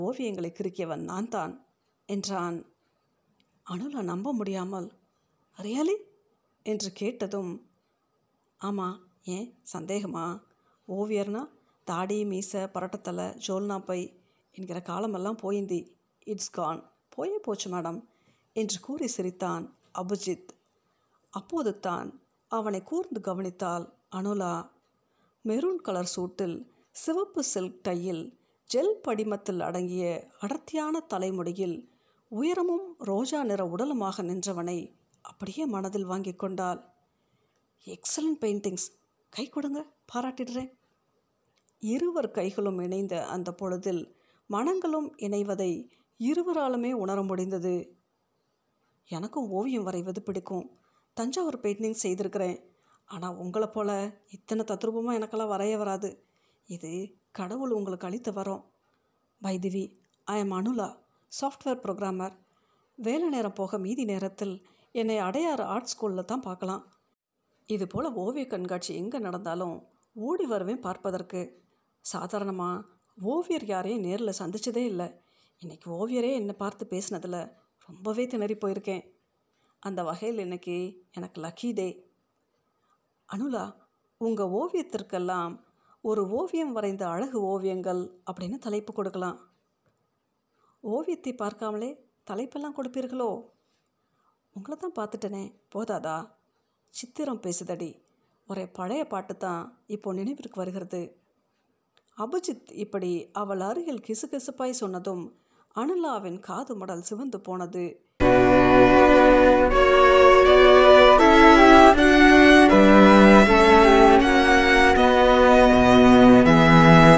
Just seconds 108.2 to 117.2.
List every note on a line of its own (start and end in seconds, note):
108.20 108.94 B2
108.20 109.69 D4
108.20 109.69 F#4
108.20 109.69 B4
108.96 109.71 B3
109.69 110.45 A#3
109.69 111.18 F#4
109.69 110.82 C#5
109.69 110.45 C#5
110.45 111.20 B3
110.45 111.18 D5
110.83 111.18 B4
111.18 111.93 C#4
111.18 111.93 E4
111.18 111.55 A4
111.18 111.93 E5
111.56 111.94 G4
111.93 112.68 D4
111.93 113.46 D4
111.93 112.69 F#4
111.93 112.68 F#5
112.68 113.46 G3
112.68 113.44 B4
112.68 114.18 E5
113.46 114.20 A3
113.46 114.96 C#4
113.46 113.83 A4
113.83 114.21 G4
114.20 114.95 A#3
114.20 116.45 F#4
114.20 114.95 F#5
114.95 115.70 B3
114.95 117.17 B3
114.95 116.45 D#5
115.71 116.45 B2
116.45 117.17 E3
116.45 117.17 G#4
116.45 117.17 E5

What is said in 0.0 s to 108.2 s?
ஓவியங்களை கிறுக்கியவன் நான் தான் என்றான். அனுலா நம்ப முடியாமல் ரியலி என்று கேட்டதும் ஆமாம் ஏன்? சந்தேகமா? ஓவியர்னா தாடி மீசை பரட்டத்தலை ஜோல்னா பை என்கிற காலமெல்லாம் போயிந்தி. இட்ஸ் கான் போயே போச்சு மேடம் என்று கூறி சிரித்தான் அபிஜித். அப்போது தான் அவனை கூர்ந்து கவனித்தாள் அனுலா மெரூன் கலர் சூட்டில் சிவப்பு சில்க் டையில் ஜெல் படிமத்தில் அடங்கிய அடர்த்தியான தலைமுடியில் உயரமும் ரோஜா நிற உடலுமாக நின்றவனை அப்படியே மனதில் வாங்கி கொண்டாள். எக்ஸலண்ட் பெயிண்டிங்ஸ் கை கொடுங்க பாராட்டிடுறேன். இருவர் கைகளும் இணைந்த அந்த பொழுதில் மனங்களும் இணைவதை இருவராலுமே உணர முடிந்தது. எனக்கும் ஓவியம் வரைவது பிடிக்கும். தஞ்சாவூர் பெயிண்டிங் செய்திருக்கிறேன். ஆனால் உங்களை போல் இத்தனை தத்ரூபமாக எனக்கெல்லாம் வரைய வராது. இது கடவுள் உங்களுக்கு அளித்த வரோம். வைதிவி I am Anula software programmer. வேலை நேரம் போக மீதி நேரத்தில் என்னை அடையாறு ஆர்ட் ஸ்கூலில் தான் பார்க்கலாம். இது போல் ஓவிய கண்காட்சி எங்கே நடந்தாலும் ஓடி வருவேன் பார்ப்பதற்கு. சாதாரணமாக ஓவியர் யாரையும் நேரில் சந்திச்சதே இல்லை. இன்றைக்கி ஓவியரே என்னை பார்த்து பேசினதில் ரொம்பவே திணறி போயிருக்கேன். அந்த வகையில் இன்னைக்கு எனக்கு லக்கி டே. அனுலா உங்கள் ஓவியத்திற்கெல்லாம் ஒரு ஓவியம் வரைந்த அழகு ஓவியங்கள் அப்படின்னு தலைப்பு கொடுக்கலாம். ஓவியத்தை பார்க்காமலே தலைப்பெல்லாம் கொடுப்பீர்களோ? உங்களை தான் பார்த்துட்டனே போதாதா? சித்திரம் பேசுதடி. ஒரே பழைய பாட்டு தான் இப்போ நினைவிற்கு வருகிறது. அபிஜித் இப்படி அவள் அருகில் கிசுகிசுப்பாய் சொன்னதும் அனுலாவின் காது மடல் சிவந்து போனது.